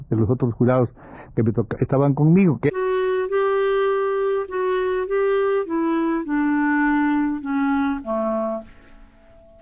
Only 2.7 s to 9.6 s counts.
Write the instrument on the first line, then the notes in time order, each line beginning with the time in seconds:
clarinet
2.70 F#4
3.28 G4
4.48 F#4
5.07 G4
5.65 E4
6.24 D4
7.41 C#4
8.03 A3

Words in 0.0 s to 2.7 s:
de los otros jurados que me estaban conmigo, que